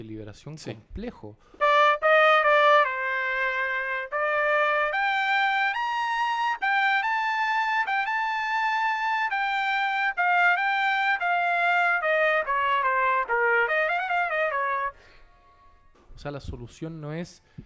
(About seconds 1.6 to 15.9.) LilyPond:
\new Staff \with { instrumentName = "trumpet" } { \time 4/4 \tempo 4 = 144 d''4 dis''4 d''4 c''4~ | c''2 d''2 | g''2 ais''2 | g''4 a''2 g''8 a''8~ |
a''2~ a''8 g''4.~ | g''8 f''4 g''4. f''4~ | f''4 dis''4 cis''4 c''4 | ais'4 dis''8 f''16 fis''16 f''8 dis''8 cis''4 | }